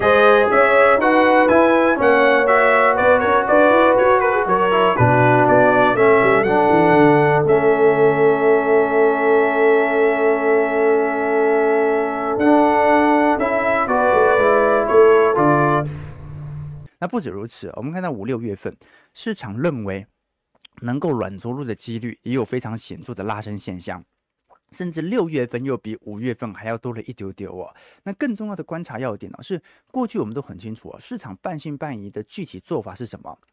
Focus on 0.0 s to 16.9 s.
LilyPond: <<
  \new Staff \with { instrumentName = "trumpet" } { \time 4/4 \tempo 4 = 121 dis''4 e''4 fis''4 gis''4 | fis''4 e''4 d''8 cis''8 d''4 | cis''8 b'8 cis''4 b'4 d''4 | e''4 fis''2 e''4~ |
e''1~ | e''1~ | e''4 fis''2 e''4 | d''2 cis''4 d''4 | }
  \new Staff \with { instrumentName = "horn" } { \time 4/4 c''4 cis''4 b'2 | cis''2 b'8 ais'8 b'4~ | b'8 ais'16 gis'16 ais'4 fis'2 | a'1~ |
a'1~ | a'1~ | a'1 | b'2 a'2 | }
  \new Staff \with { instrumentName = "trombone" } { \time 4/4 gis'2 fis'4 e'4 | cis'4 fis'2.~ | fis'4. e'8 d'2 | cis'4 d'2 cis'4~ |
cis'1~ | cis'1~ | cis'4 d'2 e'4 | fis'4 e'2 f'4 | }
  \new Staff \with { instrumentName = "tuba" } { \time 4/4 gis4 cis'4 dis'4 e'4 | ais2 b8 cis'8 d'8 e'8 | fis'4 fis4 b,4 b4 | a8 g8 fis8 e8 d4 a4~ |
a1~ | a1~ | a4 d'2 cis'4 | b8 a8 gis4 a4 d4 | }
>>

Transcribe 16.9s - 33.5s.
那不止如此，我们看到五六月份，市场认为能够软着陆的几率也有非常显著的拉升现象。甚至六月份又比五月份还要多了一丢丢哦。那更重要的观察要点呢，是过去我们都很清楚啊，市场半信半疑的具体做法是什么？